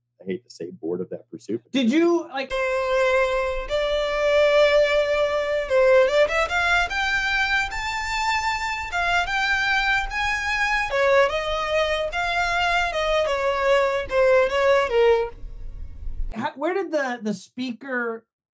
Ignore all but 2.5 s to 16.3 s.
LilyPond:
\new Staff \with { instrumentName = "violin" } { \time 4/4 \tempo 4 = 150 c''2. d''4~ | d''1 | c''4 d''8 e''8 f''4 g''4~ | g''4 a''2. |
f''4 g''2 gis''4~ | gis''4 cis''4 dis''2 | f''2 dis''4 cis''4~ | cis''4 c''4 cis''4 ais'4 | }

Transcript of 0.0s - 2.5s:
I hate to say bored of that pursuit. Did you like?